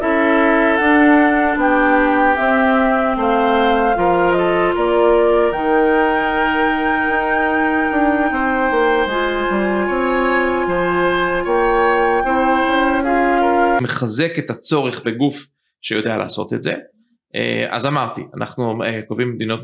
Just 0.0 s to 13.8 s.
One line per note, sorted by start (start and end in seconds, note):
0.00 0.79 C#4
0.00 0.79 E4
0.00 1.58 A4
0.00 0.76 E5
0.76 1.56 D4
0.76 2.36 D4
0.76 1.55 F#5
1.56 2.35 B3
1.56 3.17 G4
1.56 2.36 G5
2.36 3.94 C4
2.36 3.16 C4
2.36 3.15 E5
3.16 3.95 A3
3.16 3.96 C5
3.16 4.32 F5
3.94 4.75 F3
3.94 5.52 F4
3.94 4.37 A#4
4.32 4.74 A4
4.32 4.71 D#5
4.74 5.52 A#3
4.74 8.29 A#4
4.74 5.52 D5
5.52 7.08 D#3
5.52 9.08 D#4
5.52 9.07 G5
7.08 7.87 D#4
7.91 8.31 D4
8.31 8.70 C4
8.31 9.86 C5
8.70 9.05 A#3
9.05 9.45 G#3
9.05 12.25 F4
9.05 11.46 G#5
9.49 9.88 G3
9.86 10.66 C4
9.86 10.65 C#5
10.66 11.45 F3
10.66 11.43 C5
11.43 12.23 A#3
11.43 12.22 C#5
11.43 13.04 G5
12.23 12.63 C4
12.23 13.04 E4
12.23 13.03 C5
12.66 13.79 C#4
13.03 13.79 F4
13.03 13.41 G#4
13.03 13.79 F5
13.41 13.79 A#4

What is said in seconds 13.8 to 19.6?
מחזק את הצורך בגוף שיודע לעשות את זה. אה, אז אמרתי, אנחנו אה, קובעים מדיניות